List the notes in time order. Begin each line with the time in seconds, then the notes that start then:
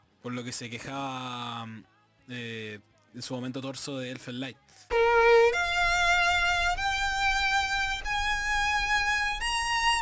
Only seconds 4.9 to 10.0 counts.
4.91 A#4
5.52 F5
6.76 G5
8.04 G#5
9.40 A#5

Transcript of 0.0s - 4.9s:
Por lo que se quejaba mm, eh, en su momento torso de Elfen Light.